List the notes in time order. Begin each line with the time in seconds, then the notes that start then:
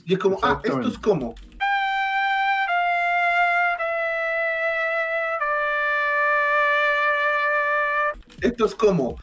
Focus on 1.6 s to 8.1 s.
1.60 G5
2.67 F5
3.78 E5
5.39 D5